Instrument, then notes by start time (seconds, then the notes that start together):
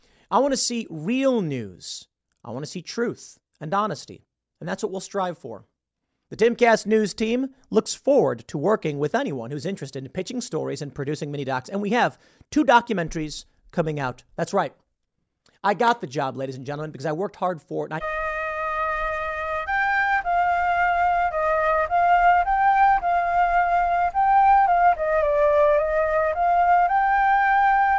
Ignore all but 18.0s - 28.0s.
flute
18.00 D#5
19.66 G5
20.23 F5
21.31 D#5
21.89 F5
22.44 G5
23.00 F5
24.13 G5
24.67 F5
24.96 D#5
25.22 D5
25.78 D#5
26.34 F5
26.87 G5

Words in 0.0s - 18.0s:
I want to see real news. I want to see truth and honesty. And that's what we'll strive for. The Timcast News team looks forward to working with anyone who's interested in pitching stories and producing mini docs. And we have two documentaries coming out. That's right. I got the job, ladies and gentlemen, because I worked hard for it and I